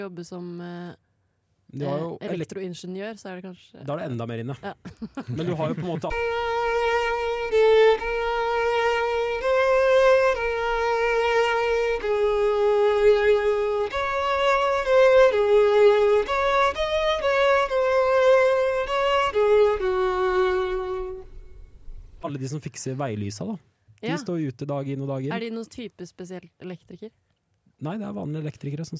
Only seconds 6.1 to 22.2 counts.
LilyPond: \new Staff \with { instrumentName = "violin" } { \time 4/4 \tempo 4 = 127 ais'2. a'4 | ais'2. c''4~ | c''4 ais'2.~ | ais'8 gis'2.~ gis'8~ |
gis'8 cis''2 c''4 gis'8~ | gis'4. cis''4 dis''4 cis''8~ | cis''8 c''2~ c''8 cis''4 | gis'4 fis'2. | }